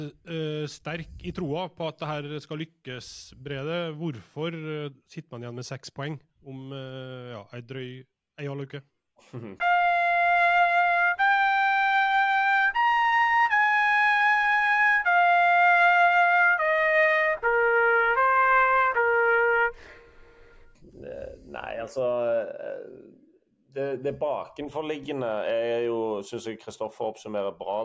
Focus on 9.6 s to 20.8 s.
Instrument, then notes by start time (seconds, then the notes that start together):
trumpet
9.60 F5
11.17 G5
12.73 A#5
13.50 G#5
15.04 F5
16.58 D#5
17.42 A#4
18.16 C5
18.95 A#4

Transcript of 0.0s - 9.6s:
uh, sterk i troa på at det her skal lykkes, Brede? Hvorfor uh, sitter man igjen med seks poeng om uh, ja, ei drøy ei halv uke?